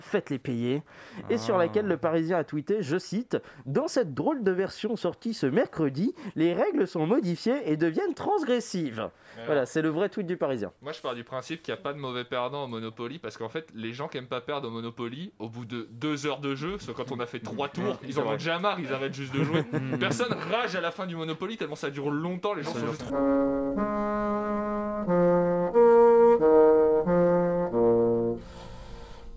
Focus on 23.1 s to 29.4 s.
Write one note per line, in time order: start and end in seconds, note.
23.10 23.75 C#3
23.75 25.06 G#3
25.06 25.72 F3
25.72 26.38 A#3
26.38 27.04 D#3
27.04 27.70 F3
27.70 28.36 A#2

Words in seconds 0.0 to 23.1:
faites-les payer, et sur laquelle le Parisien a tweeté, je cite, Dans cette drôle de version sortie ce mercredi, les règles sont modifiées et deviennent transgressives. Voilà, c'est le vrai tweet du Parisien. Moi je pars du principe qu'il n'y a pas de mauvais perdant au Monopoly parce qu'en fait les gens qui aiment pas perdre au Monopoly, au bout de deux heures de jeu, que quand on a fait trois tours, ils en ont déjà marre, ils arrêtent juste de jouer. Personne rage à la fin du Monopoly tellement ça dure longtemps, les gens sont juste